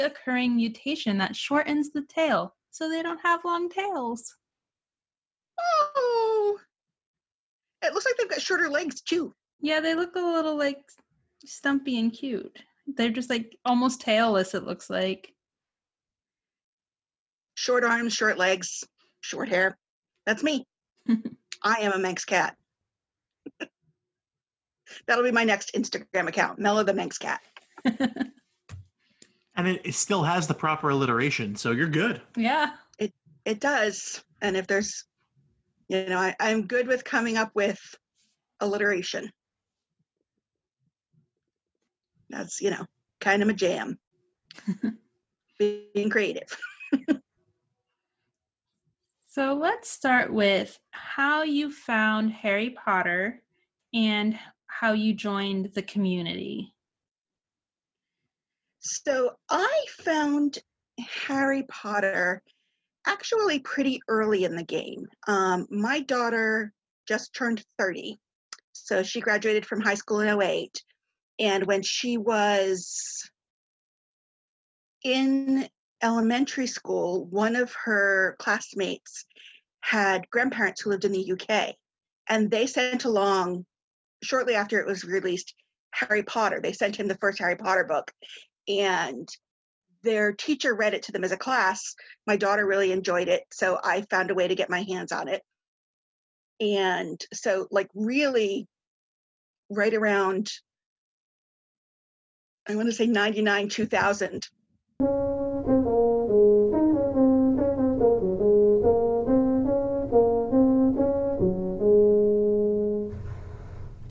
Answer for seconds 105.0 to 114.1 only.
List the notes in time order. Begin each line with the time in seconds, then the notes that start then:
105.00 C#4
105.67 C4
105.85 A#3
106.28 G#3
106.72 D#4
106.93 C#4
107.14 C4
107.57 C#4
107.76 C4
108.00 A#3
108.20 F#3
108.38 G#3
108.83 A#3
109.26 C4
109.65 C#4
110.11 A#3
110.51 C4
110.96 C#4
111.40 F#3
111.79 G#3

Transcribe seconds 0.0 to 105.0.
occurring mutation that shortens the tail so they don't have long tails. Oh, it looks like they've got shorter legs too. Yeah, they look a little like stumpy and cute. They're just like almost tailless, it looks like. Short arms, short legs, short hair. That's me. I am a Manx cat. That'll be my next Instagram account, Mela the Manx cat. And it, it still has the proper alliteration, so you're good. yeah. It It does. And if there's, you know, I, I'm good with coming up with alliteration. That's, you know, kind of a jam. Being creative. So let's start with how you found Harry Potter and how you joined the community. So I found Harry Potter actually pretty early in the game. Um, my daughter just turned 30, so she graduated from high school in 08. And when she was in elementary school, one of her classmates had grandparents who lived in the UK, and they sent along shortly after it was released Harry Potter. They sent him the first Harry Potter book, and their teacher read it to them as a class. My daughter really enjoyed it, so I found a way to get my hands on it. and so like really right around i want to say 99 2000